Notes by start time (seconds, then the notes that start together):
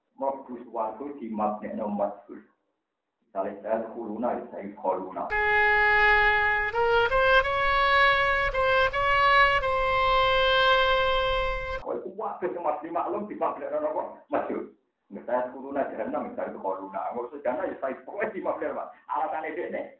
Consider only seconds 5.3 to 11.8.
5.30 G#4
6.73 A#4
7.10 C5
7.43 C#5
8.53 C5
8.92 C#5
9.61 C5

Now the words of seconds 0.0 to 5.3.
mlebu suatu di mabne nomor Misalnya saya kuluna, saya kuluna.